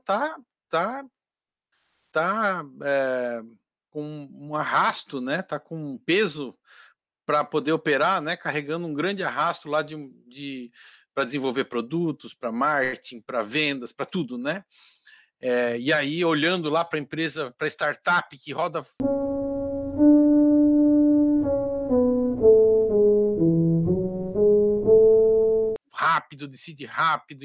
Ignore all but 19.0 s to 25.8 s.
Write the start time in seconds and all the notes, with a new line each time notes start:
19.00 C#4
19.97 D4
21.42 C#4
21.89 B3
22.41 A3
22.89 G#3
23.37 E3
23.86 F#3
24.34 G#3
24.84 A3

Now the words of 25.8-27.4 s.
rápido, decide rápido,